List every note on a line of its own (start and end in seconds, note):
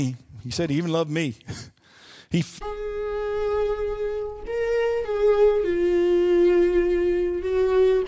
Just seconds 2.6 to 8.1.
2.61 4.43 G#4
4.46 5.04 A#4
5.04 5.63 G#4
5.63 7.42 F4
7.42 8.02 F#4